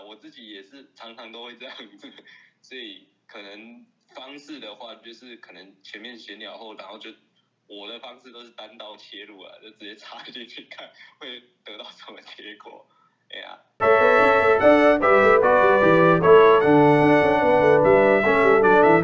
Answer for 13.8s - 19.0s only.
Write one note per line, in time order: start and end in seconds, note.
13.80 14.00 A3
13.80 14.98 A4
13.80 14.60 C#5
13.80 14.59 E5
14.00 14.20 B3
14.21 14.40 C#4
14.40 14.61 A3
14.59 15.02 D4
14.59 15.00 D5
14.59 14.99 F#5
15.00 15.22 G3
15.00 15.41 G4
15.00 16.19 B4
15.00 15.41 E5
15.22 15.41 A3
15.41 15.60 B3
15.41 15.81 F#4
15.41 16.21 D5
15.60 15.80 G3
15.81 16.22 E3
15.81 16.21 G4
16.19 16.64 A3
16.19 16.62 E4
16.19 17.40 A4
16.19 16.60 C#5
16.60 17.01 D3
16.60 18.23 D4
16.60 17.81 F#5
17.01 17.21 D4
17.22 17.42 C#4
17.41 17.60 B3
17.41 18.22 B4
17.60 17.81 A3
17.83 18.24 G3
17.83 18.62 E5
18.23 18.42 A3
18.23 18.61 C#4
18.23 19.03 A4
18.42 18.62 G3
18.61 18.83 F#3
18.61 19.01 D4
18.61 18.82 D5
18.82 19.03 E3
18.82 19.02 E5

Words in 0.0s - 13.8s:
我自己也是常常都会这样子，所以可能方式的话，就是可能前面闲聊后，然后就我的方式都是单刀切入啊，就直接插进去看 会得到什么结果。哎呀。